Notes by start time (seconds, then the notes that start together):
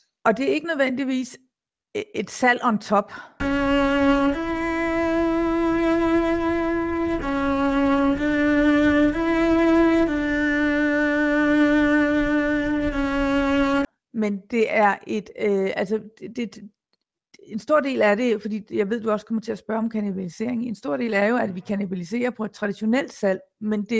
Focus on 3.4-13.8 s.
3.40 C#4
4.33 E4
7.22 C#4
8.17 D4
9.13 E4
10.07 D4
12.92 C#4